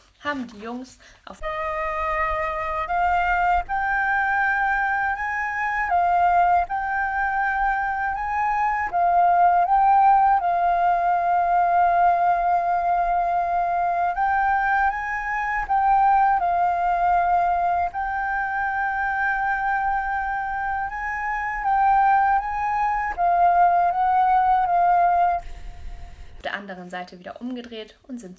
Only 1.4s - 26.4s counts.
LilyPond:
\new Staff \with { instrumentName = "flute" } { \time 4/4 \tempo 4 = 80 dis''2 f''4 g''4~ | g''4 gis''4 f''4 g''4~ | g''4 gis''4 f''4 g''4 | f''1~ |
f''4 g''4 gis''4 g''4 | f''2 g''2~ | g''2 gis''4 g''4 | gis''4 f''4 fis''4 f''4 | }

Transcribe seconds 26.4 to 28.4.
der anderen Seite wieder umgedreht und sind